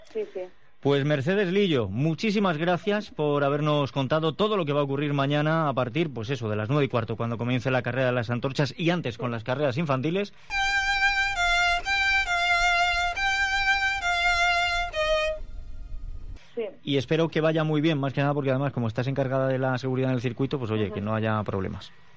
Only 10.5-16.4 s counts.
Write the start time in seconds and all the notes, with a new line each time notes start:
10.50 G5
11.35 F5
11.85 G5
12.26 F5
13.15 G5
14.01 F5
14.93 D#5